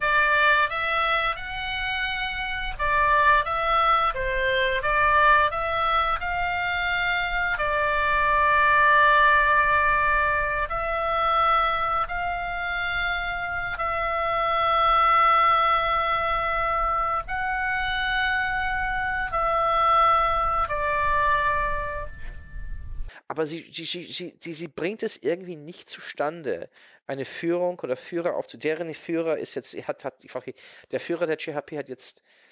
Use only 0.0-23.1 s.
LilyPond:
\new Staff \with { instrumentName = "oboe" } { \time 4/4 \tempo 4 = 87 d''4 e''4 fis''2 | d''4 e''4 c''4 d''4 | e''4 f''2 d''4~ | d''2.~ d''8 e''8~ |
e''4. f''2~ f''8 | e''1~ | e''4 fis''2. | e''2 d''2 | }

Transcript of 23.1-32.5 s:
aber sie, sie, sie, sie, sie bringt es irgendwie nicht zustande, eine Führung oder Führer aufzu. Deren Führer ist jetzt, hat, hat, der Führer der CHP hat jetzt